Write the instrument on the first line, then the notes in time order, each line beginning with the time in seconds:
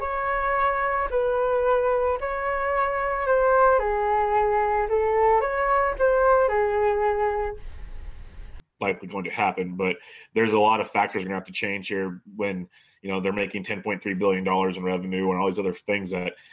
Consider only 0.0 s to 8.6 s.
flute
0.00 C#5
1.10 B4
2.20 C#5
3.27 C5
3.79 G#4
4.89 A4
5.40 C#5
5.99 C5
6.48 G#4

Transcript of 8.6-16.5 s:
likely going to happen. But there's a lot of factors going to have to change here when you know they're making 10.3 billion dollars in revenue and all these other things that